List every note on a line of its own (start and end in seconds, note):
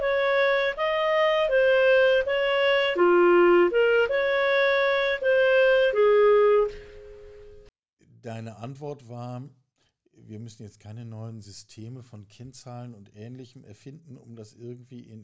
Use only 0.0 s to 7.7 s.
0.00 0.74 C#5
0.76 1.49 D#5
1.49 2.23 C5
2.26 2.96 C#5
2.96 3.70 F4
3.70 4.07 A#4
4.08 5.20 C#5
5.21 5.93 C5
5.93 6.67 G#4